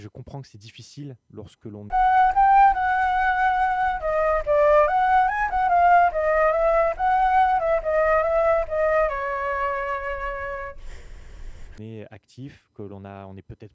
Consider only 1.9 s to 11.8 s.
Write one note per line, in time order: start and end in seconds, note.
1.90 2.32 F#5
2.35 2.73 G5
2.73 4.00 F#5
4.00 4.43 D#5
4.46 4.87 D5
4.87 5.28 F#5
5.28 5.49 G#5
5.50 5.69 F#5
5.69 6.11 F5
6.12 6.52 D#5
6.52 6.94 E5
6.96 7.59 F#5
7.59 7.81 E5
7.83 8.22 D#5
8.22 8.65 E5
8.68 9.08 D#5
9.08 10.77 C#5